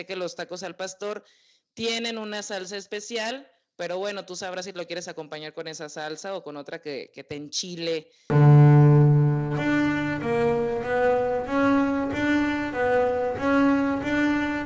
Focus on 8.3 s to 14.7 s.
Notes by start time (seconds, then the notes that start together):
8.30 D3
9.57 D4
10.21 A#3
10.83 B3
11.46 C#4
12.12 D4
12.73 B3
13.37 C#4
14.02 D4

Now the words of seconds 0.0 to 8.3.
que los tacos al pastor tienen una salsa especial, pero bueno, tú sabrás si lo quieres acompañar con esa salsa o con otra que, que te enchile